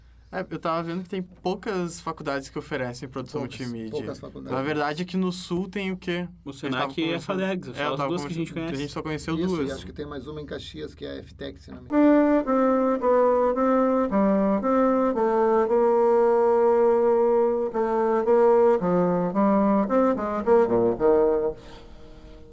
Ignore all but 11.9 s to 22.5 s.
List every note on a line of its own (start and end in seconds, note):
11.90 12.44 D4
12.45 12.99 C4
13.00 13.54 B3
13.54 14.08 C4
14.10 14.61 G3
14.61 15.14 C4
15.14 15.68 A3
15.68 17.70 A#3
17.72 18.25 A3
18.25 18.79 A#3
18.80 19.33 F3
19.33 19.87 G3
19.88 20.15 C4
20.16 20.43 G#3
20.45 20.67 A#3
20.67 20.94 A#2
20.98 21.52 D#3